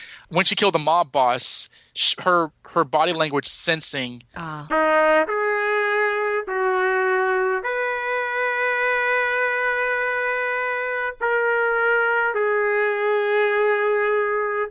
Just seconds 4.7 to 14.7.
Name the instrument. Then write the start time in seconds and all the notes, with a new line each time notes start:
trumpet
4.70 D#4
5.27 G#4
6.47 F#4
7.63 B4
11.21 A#4
12.34 G#4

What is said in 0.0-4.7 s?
When she killed the mob boss, sh- her her body language sensing Ah.